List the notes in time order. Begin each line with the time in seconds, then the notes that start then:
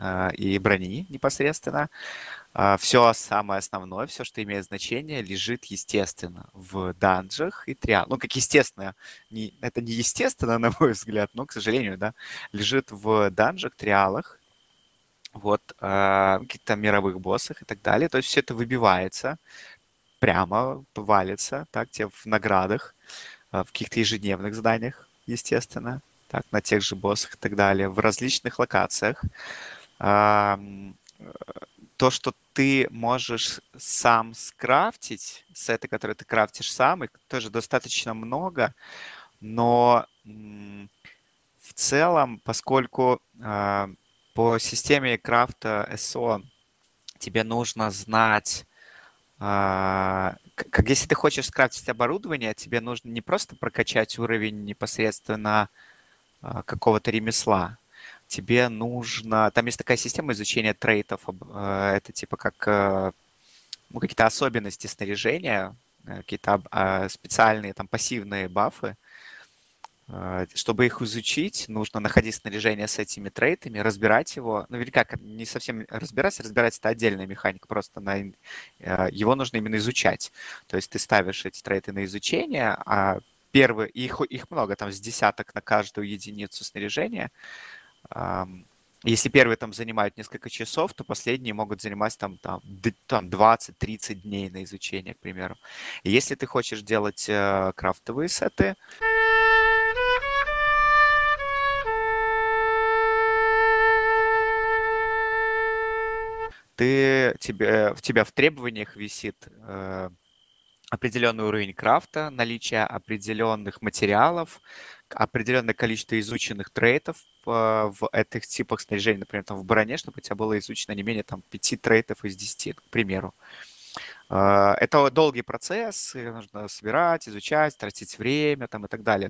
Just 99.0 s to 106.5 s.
99.01 A4
99.95 B4
100.21 C#5
100.45 D5
101.38 C#5
101.84 A4